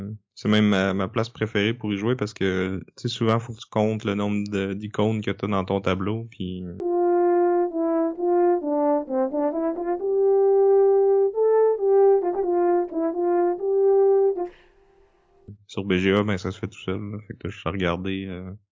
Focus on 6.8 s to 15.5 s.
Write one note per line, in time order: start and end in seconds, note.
6.80 7.70 F4
7.70 8.15 E4
8.17 8.61 F4
8.61 9.06 D4
9.07 9.30 C4
9.31 9.52 D4
9.52 9.74 E4
9.76 9.98 F4
9.99 11.34 G4
11.34 11.78 A4
11.78 12.22 G4
12.22 12.33 F4
12.34 12.42 G4
12.42 12.88 F4
12.91 13.13 E4
13.13 13.58 F4
13.58 14.36 G4
14.36 14.47 F4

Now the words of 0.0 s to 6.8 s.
C'est même ma, place préférée pour y jouer parce que tu souvent faut que tu comptes le nombre d'icônes que tu as dans ton tableau puis